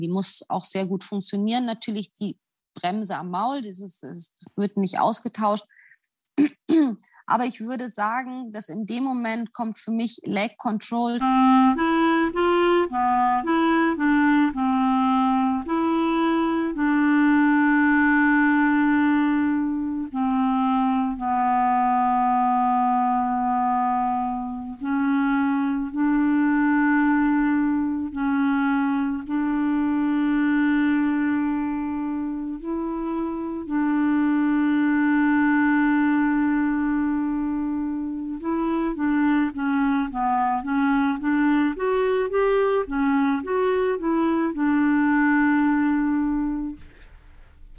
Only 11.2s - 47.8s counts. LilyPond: \new Staff \with { instrumentName = "clarinet" } { \time 4/4 \tempo 4 = 54 c'8 e'8 f'8 b8 e'8 d'8 c'4 | e'4 d'2. | c'4 b2.~ | b16 cis'4 d'2 cis'8.~ |
cis'16 d'2. e'8.~ | e'16 d'2.~ d'8.~ | d'8 e'8 d'8 cis'8 b8 cis'8 d'8 fis'8 | g'8 cis'8 fis'8 e'8 d'2 | }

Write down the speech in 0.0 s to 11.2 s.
Die muss auch sehr gut funktionieren. Natürlich die Bremse am Maul, dieses, das wird nicht ausgetauscht. Aber ich würde sagen, dass in dem Moment kommt für mich Leg Control